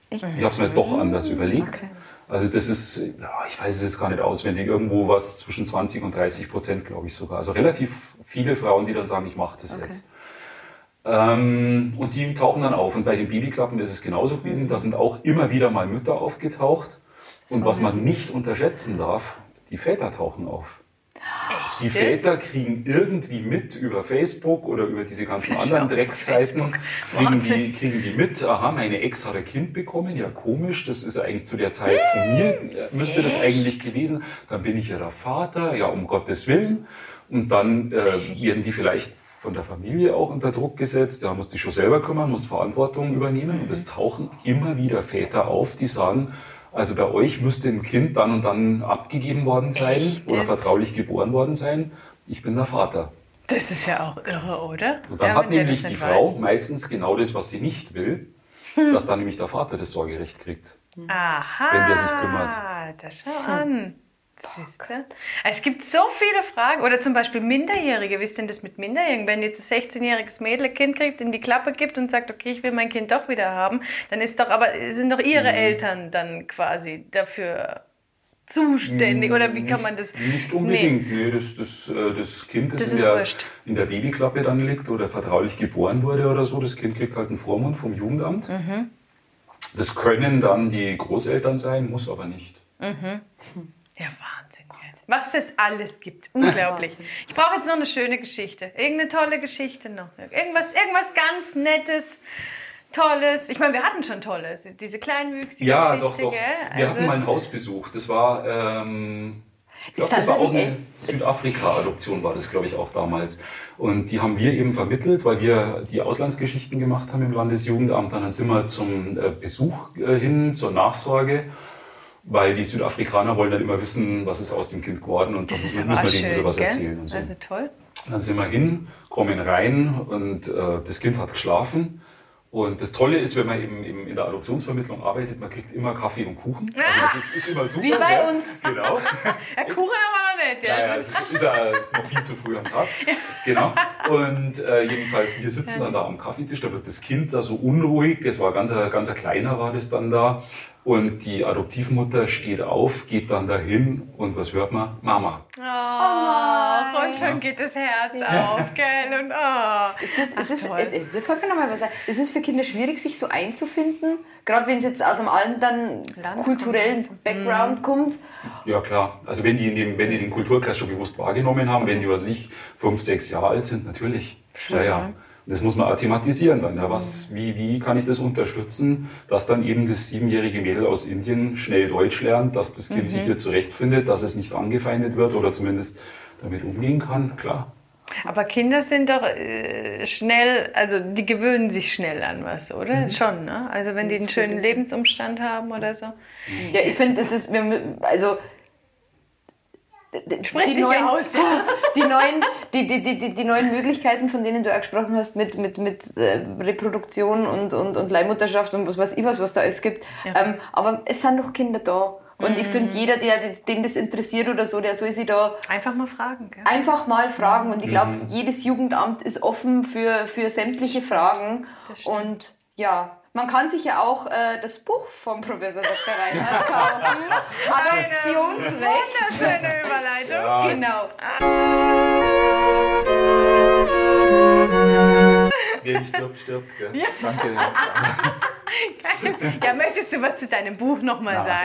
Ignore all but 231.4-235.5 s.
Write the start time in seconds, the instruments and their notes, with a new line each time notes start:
231.40 cello C#4, horn F4, flute G#4, violin C#5
232.20 cello A#3, flute A#4
233.04 cello A3, horn F#4, flute C5, violin D#5
233.87 cello A#3, horn F4, violin C#5, flute C#5
234.28 cello G#3
234.68 cello F#3, horn A#4, violin F#5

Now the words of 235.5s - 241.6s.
Wer nicht stirbt, stirbt. Gell? Danke. ja, möchtest du was zu deinem Buch nochmal Ja, sagen?